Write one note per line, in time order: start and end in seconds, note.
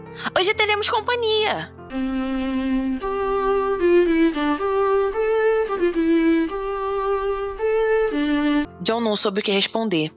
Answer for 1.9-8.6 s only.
1.90 2.98 C4
3.01 3.79 G4
3.79 4.06 F4
4.06 4.33 E4
4.33 4.58 D4
4.58 5.12 G4
5.13 5.67 A4
5.68 5.79 G4
5.79 5.93 F4
5.94 6.48 E4
6.49 7.57 G4
7.58 8.12 A4
8.12 8.65 D4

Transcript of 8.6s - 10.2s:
John não soube o que responder.